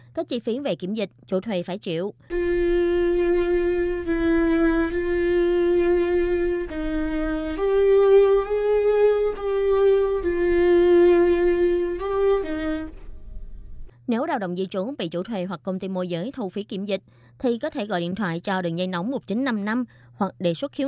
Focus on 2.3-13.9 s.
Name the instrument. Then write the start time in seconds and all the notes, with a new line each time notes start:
viola
2.30 F4
4.06 E4
4.91 F4
6.69 D#4
7.57 G4
8.45 G#4
9.36 G4
10.23 F4
11.99 G4
12.43 D#4